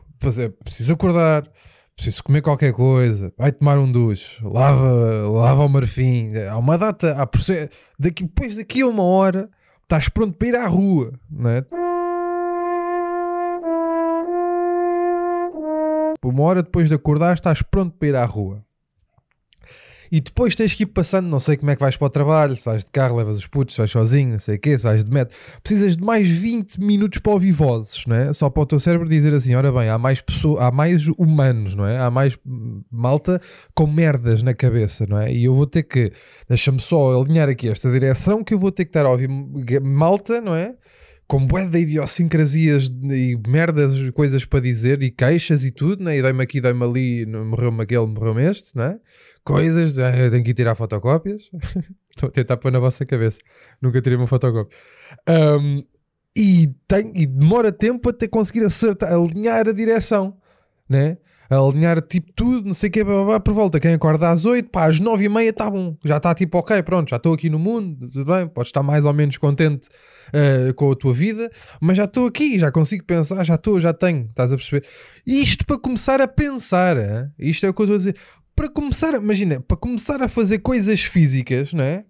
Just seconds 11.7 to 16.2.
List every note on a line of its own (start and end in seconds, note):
11.72 13.62 F4
13.62 14.24 E4
14.24 15.51 F4
15.54 16.16 D#4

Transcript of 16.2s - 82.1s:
uma hora depois de acordar estás pronto para ir à rua. E depois tens que ir passando, não sei como é que vais para o trabalho, se vais de carro, levas os putos, se vais sozinho, não sei o quê, se vais de metro. Precisas de mais 20 minutos para ouvir vozes, não é? Só para o teu cérebro dizer assim, ora bem, há mais pessoas, há mais humanos, não é? Há mais malta com merdas na cabeça, não é? E eu vou ter que, deixa-me só alinhar aqui esta direção, que eu vou ter que estar a ouvir malta, não é? Com bué de idiosincrasias e merdas, coisas para dizer e queixas e tudo, né? e dei-me aqui, dei-me ali, morreu-me aquele, morreu-me este, né? coisas, eh, tenho que ir tirar fotocópias. Estou a tentar pôr na vossa cabeça. Nunca tirei uma fotocópia. Ahm, e, tem, e demora tempo até conseguir acertar, alinhar a direção, né? Alinhar tipo tudo, não sei o que, por volta. Quem acorda às 8, pá, às 9 e meia está bom. Já está tipo, ok, pronto, já estou aqui no mundo, tudo bem, podes estar mais ou menos contente eh, com a tua vida, mas já estou aqui, já consigo pensar, já estou, já tenho, estás a perceber? Isto para começar a pensar, hein? isto é o que eu estou a dizer. Para começar, imagina, para começar a fazer coisas físicas, não é?